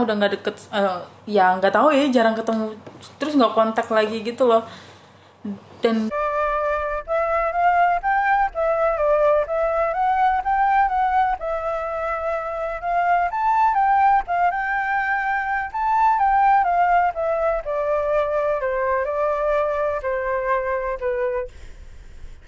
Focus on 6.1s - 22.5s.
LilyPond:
\new Staff \with { instrumentName = "flute" } { \time 4/4 \tempo 4 = 125 d''2 e''4 f''4 | g''4 e''4 d''4 e''4 | fis''4 g''4 fis''4 e''4~ | e''2 f''4 a''4 |
g''4 f''8 g''2~ g''8 | a''4 g''4 f''4 e''4 | d''2 c''4 d''4~ | d''4 c''2 b'4 | }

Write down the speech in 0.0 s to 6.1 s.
udah nggak deket eh, ya nggak tahu ya jarang ketemu terus nggak kontak lagi gitu loh dan